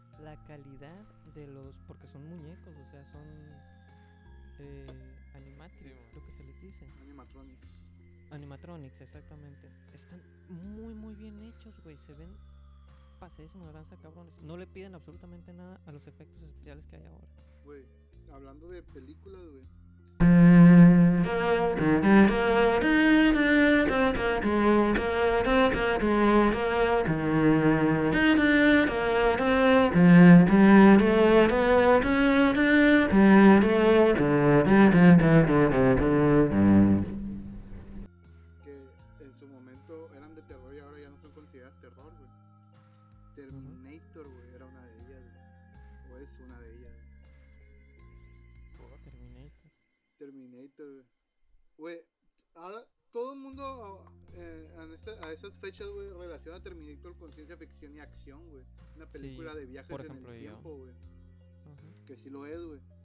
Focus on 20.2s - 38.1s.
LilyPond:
\new Staff \with { instrumentName = "cello" } { \time 4/4 \tempo 4 = 114 f2 ais4 dis8 g8 | ais4 dis'4 d'4 c'8 ais8 | gis4 ais4 c'8 ais8 gis4 | ais4 dis2 dis'8 d'8~ |
d'8 ais4 c'4 f4 g8~ | g8 a4 b4 cis'4 d'8~ | d'8 g4 a4 d4 g8 | f8 e8 d8 c8 d4 g,4 | }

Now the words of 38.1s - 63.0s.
que en su momento eran de terror y ahora ya no son consideradas terror, güey. Terminator, güey, era una de ellas, güey. O es una de ellas. güey. Terminator. Terminator. Güey, ahora todo el mundo eh, esta- a esas fechas, güey, relaciona Terminator con ciencia ficción y acción, güey. Una Sí, película de viajes por en el yo. tiempo, güey. Ajá. Que sí lo es, güey.